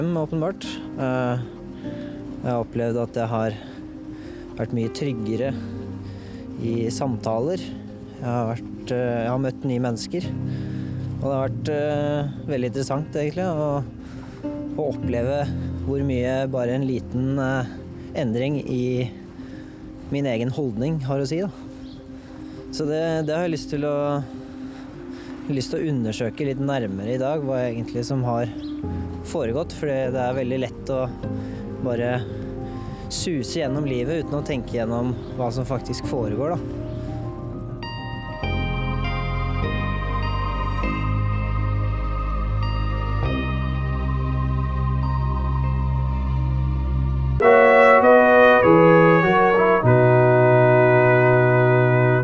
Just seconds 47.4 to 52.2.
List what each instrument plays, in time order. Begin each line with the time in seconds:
47.40 tuba A#3, trombone F#4, horn C#5, trumpet E5
48.01 tuba B3, horn B4, trumpet D#5
48.62 tuba E3, trombone G#4, trumpet C#5
49.22 tuba F#3, trombone F#4, horn A#4
49.56 trombone E4
49.81 tuba B2, trombone D#4, horn F#4, trumpet B4